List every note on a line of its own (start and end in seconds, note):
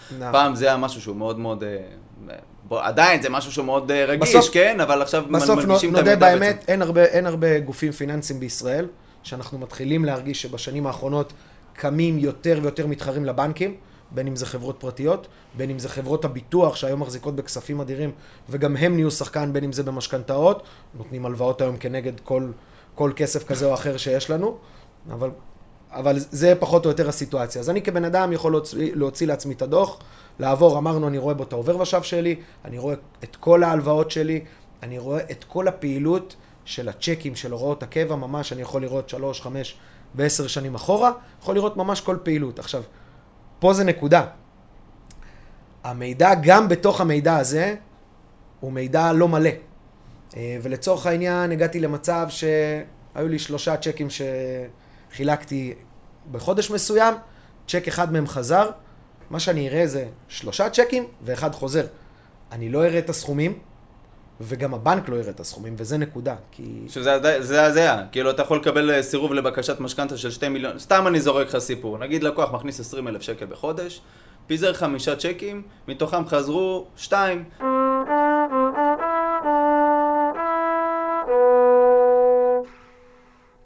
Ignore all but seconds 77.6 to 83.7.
77.60 78.06 C4
78.06 78.49 D4
78.49 78.72 C4
78.75 78.98 D4
78.99 79.43 E4
79.43 80.34 D4
80.35 81.26 E4
81.26 82.64 B3